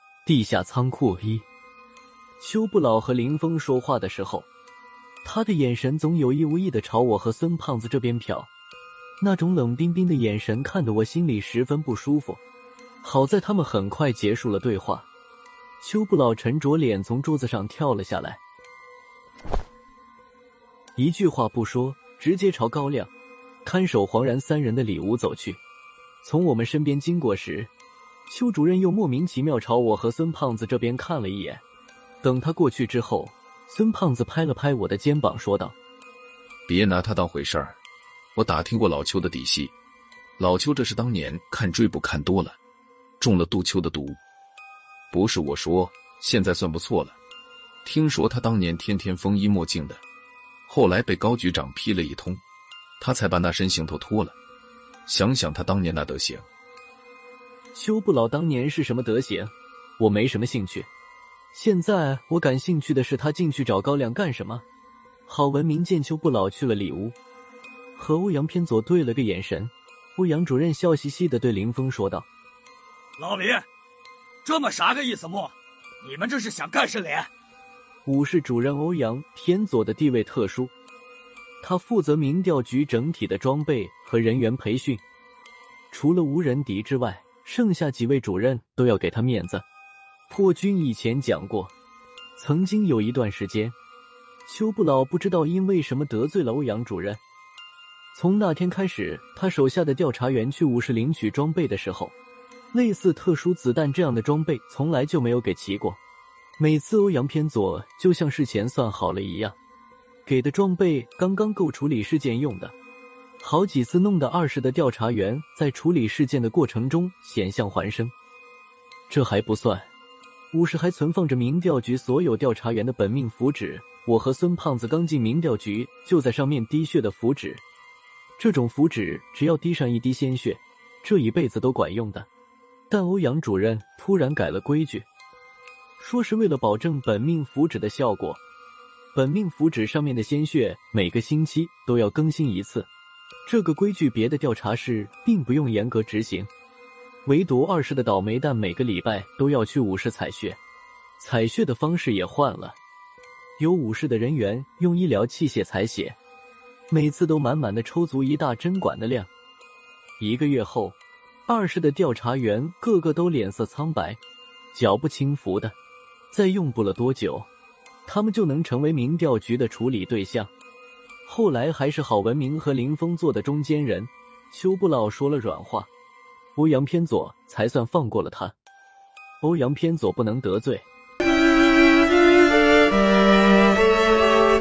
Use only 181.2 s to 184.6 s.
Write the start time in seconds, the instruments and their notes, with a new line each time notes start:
181.20 cello C#4, viola E4, violin E5 G5
182.07 cello D4, viola F4, violin F5
182.49 viola A4, violin D5
182.89 cello G3, viola A#4, violin E5
183.75 cello A3, viola A4, violin C#5
184.18 viola G4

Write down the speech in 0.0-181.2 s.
地下仓库一。邱不老和林峰说话的时候，他的眼神总有意无意的朝我和孙胖子这边瞟，那种冷冰冰的眼神看得我心里十分不舒服。好在他们很快结束了对话，邱不老沉着脸从桌子上跳了下来，一句话不说，直接朝高亮、看守黄然三人的里屋走去。从我们身边经过时，邱主任又莫名其妙朝我和孙胖子这边看了一眼。等他过去之后，孙胖子拍了拍我的肩膀，说道：“别拿他当回事儿。我打听过老邱的底细，老邱这是当年看追捕看多了，中了杜秋的毒。不是我说，现在算不错了。听说他当年天天风衣墨镜的，后来被高局长批了一通，他才把那身行头脱了。想想他当年那德行。”邱不老当年是什么德行，我没什么兴趣。现在我感兴趣的是他进去找高亮干什么。郝文明见邱不老去了里屋，和欧阳偏左对了个眼神。欧阳主任笑嘻嘻的对林峰说道：“老李，这么啥个意思么？你们这是想干什么？”武士主任欧阳偏左的地位特殊，他负责民调局整体的装备和人员培训，除了无人敌之外。剩下几位主任都要给他面子。破军以前讲过，曾经有一段时间，邱不老不知道因为什么得罪了欧阳主任。从那天开始，他手下的调查员去武士领取装备的时候，类似特殊子弹这样的装备从来就没有给齐过。每次欧阳偏左就像事前算好了一样，给的装备刚刚够处理事件用的。好几次弄得二室的调查员在处理事件的过程中险象环生，这还不算，五室还存放着民调局所有调查员的本命符纸。我和孙胖子刚进民调局就在上面滴血的符纸，这种符纸只要滴上一滴鲜血，这一辈子都管用的。但欧阳主任突然改了规矩，说是为了保证本命符纸的效果，本命符纸上面的鲜血每个星期都要更新一次。这个规矩，别的调查室并不用严格执行，唯独二室的倒霉蛋每个礼拜都要去五室采血，采血的方式也换了，有五室的人员用医疗器械采血，每次都满满的抽足一大针管的量。一个月后，二室的调查员个个都脸色苍白，脚不轻浮的，再用不了多久，他们就能成为民调局的处理对象。后来还是郝文明和林峰做的中间人，邱不老说了软话，欧阳偏左才算放过了他。欧阳偏左不能得罪。